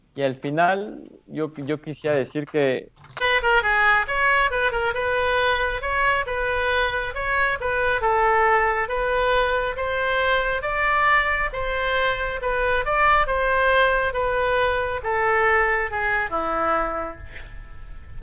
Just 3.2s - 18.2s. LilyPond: \new Staff \with { instrumentName = "oboe" } { \time 4/4 \tempo 4 = 137 b'8 ais'8 gis'4 cis''4 b'8 ais'8 | b'2 cis''4 b'4~ | b'4 cis''4 b'4 a'4~ | a'4 b'2 c''4~ |
c''4 d''2 c''4~ | c''4 b'4 d''4 c''4~ | c''4 b'2 a'4~ | a'4 gis'4 e'2 | }